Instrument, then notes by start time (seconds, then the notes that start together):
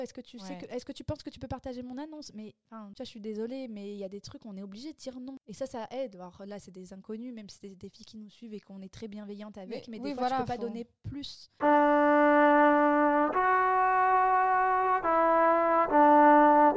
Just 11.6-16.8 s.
trombone
11.61 D4
13.33 F#4
15.03 E4
15.89 D4